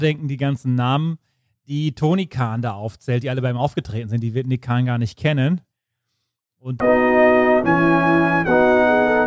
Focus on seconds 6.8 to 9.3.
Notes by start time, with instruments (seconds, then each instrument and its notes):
6.80 tuba B3, trombone D#4, horn F#4, trumpet D#5
7.62 tuba E3, trombone C#4, horn E4, trumpet G#5
8.45 tuba B3, trombone D#4, horn F#4, trumpet F#5
8.87 horn G#4
9.06 horn A4